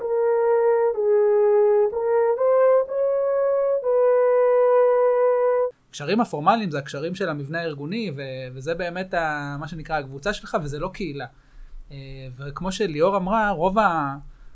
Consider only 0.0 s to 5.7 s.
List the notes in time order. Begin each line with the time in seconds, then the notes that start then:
0.00 A#4
0.94 G#4
1.92 A#4
2.37 C5
2.87 C#5
3.82 B4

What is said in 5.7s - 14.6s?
הקשרים הפורמליים זה הקשרים של המבנה הארגוני, ו- וזה באמת ה- מה שנקרא הקבוצה שלך, וזה לא קהילה. אה, וכמו שליאור אמרה, רוב, ה-